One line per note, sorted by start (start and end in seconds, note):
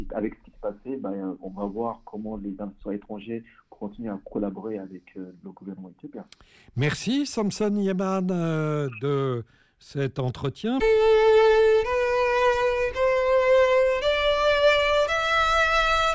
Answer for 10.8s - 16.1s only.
10.80 11.84 A4
11.84 12.91 B4
12.94 14.01 C5
14.01 15.08 D5
15.08 16.15 E5